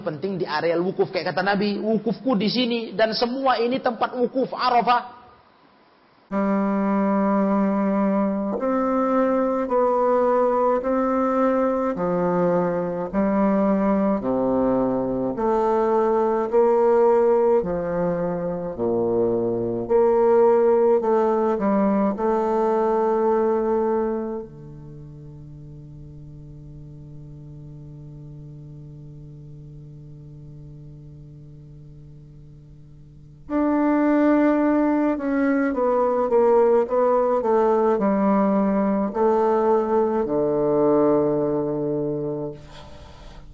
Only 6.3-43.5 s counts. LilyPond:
\new Staff \with { instrumentName = "bassoon" } { \time 4/4 \tempo 4 = 53 g2 c'4 b4 | c'4 f4 g4 c4 | a4 ais4 f4 ais,4 | ais4 a8 g8 a2 |
d1~ | d1 | d'4. cis'8 b8 ais8 b8 a8 | g4 a4 d2 | }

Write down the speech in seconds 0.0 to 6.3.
penting di areal wukuf kayak kata Nabi, wukufku di sini dan semua ini tempat wukuf Arafah